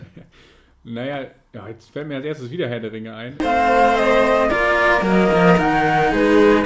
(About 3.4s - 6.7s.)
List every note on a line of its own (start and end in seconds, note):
3.40 4.50 A3
3.40 4.50 C4
3.40 4.48 C5
3.40 3.96 F5
3.96 4.49 D#5
4.49 5.01 A#3
4.49 5.01 F4
4.49 6.10 A#4
4.49 5.04 D5
5.01 5.28 F#3
5.01 5.55 A#3
5.08 5.59 D#5
5.32 5.59 F3
5.56 6.12 D#3
5.56 6.65 D#4
5.56 6.13 F#5
6.10 6.65 G#3
6.10 6.64 G#4
6.10 6.65 B4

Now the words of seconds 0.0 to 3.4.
Naja, ja, jetzt fällt mir als erstes wieder Herr der Ringe ein.